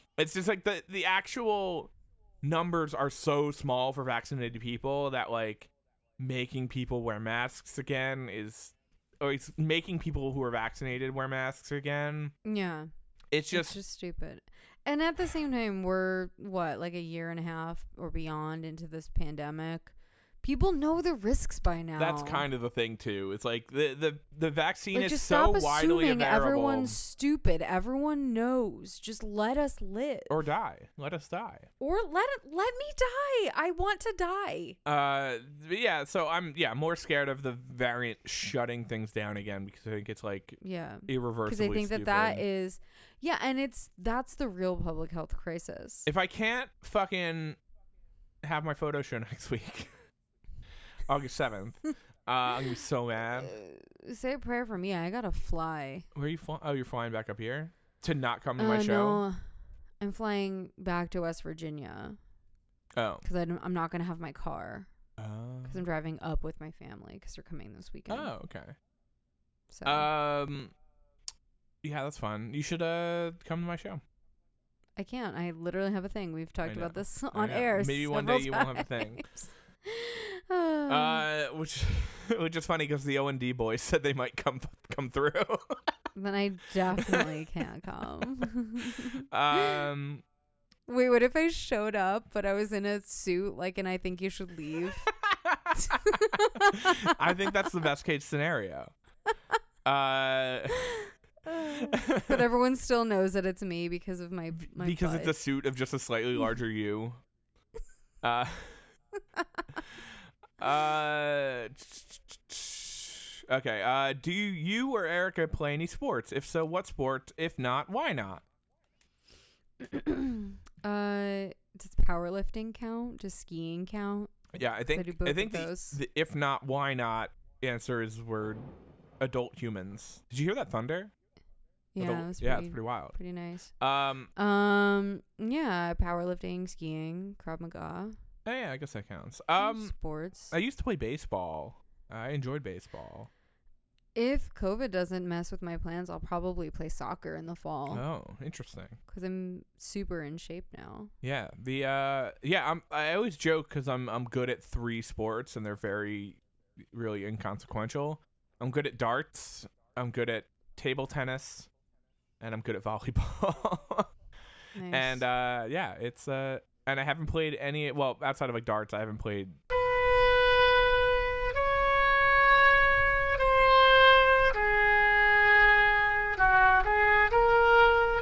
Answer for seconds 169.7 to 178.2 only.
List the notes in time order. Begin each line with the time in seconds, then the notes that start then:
169.70 B4
171.54 C#5
173.38 C5
174.53 G#4
176.37 F#4
176.84 G#4
177.31 A#4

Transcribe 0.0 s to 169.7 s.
it's just like the the actual numbers are so small for vaccinated people that like making people wear masks again is or it's making people who are vaccinated wear masks again Yeah. it's just it's just stupid. And at the same time, we're what, like a year and a half or beyond into this pandemic. People know the risks by now. That's kind of the thing too. It's like the the the vaccine like is just so stop widely assuming available. everyone's stupid. Everyone knows. Just let us live, or die. Let us die. or let let me die. I want to die. Uh, yeah. So I'm yeah more scared of the variant shutting things down again because I think it's like Yeah, irreversibly. because I think that that stupid. is yeah, and it's that's the real public health crisis. If I can't fucking have my photo show next week, August seventh, uh, I'm gonna be so mad. Say a prayer for me. I gotta fly. Where are you flying? Oh, you're flying back up here to not come to my Uh, show. no, I'm flying back to West Virginia Oh. because I'm not gonna have my car Oh. because I'm driving up with my family because they're coming this weekend. Oh. Okay. so Um. Yeah, that's fun. You should uh come to my show. I can't. I literally have a thing. We've talked about this on air. Maybe one day you won't have a thing. Uh, which which is funny because the O and D boys said they might come come through. then I definitely can't come. um, Wait, what if I showed up, but I was in a suit, like, and I think you should leave? I think that's the best case scenario. Uh, but everyone still knows that it's me because of my my because it's a suit of just a slightly larger you. Uh, uh, okay. Uh, do you or Erica play any sports? If so, what sport? If not, why not? Uh, does powerlifting count? Does skiing count? Yeah, I think do both I of think the, those. the if not, why not? Answer is we're adult humans. Did you hear that thunder? Yeah, Adult- was yeah, pretty, it's pretty wild. pretty nice. Um, Um, yeah, powerlifting, skiing, Krav Maga, oh, yeah, I guess that counts. Um, sports. I used to play baseball. I enjoyed baseball. if COVID doesn't mess with my plans, I'll probably play soccer in the fall Oh, interesting. because I'm super in shape now. Yeah, the uh, yeah, I'm. I always joke because I'm I'm good at three sports and they're very, really inconsequential. I'm good at darts. I'm good at table tennis, and I'm good at volleyball. Nice. and uh, yeah, it's uh, and I haven't played any. Well, outside of like darts, I haven't played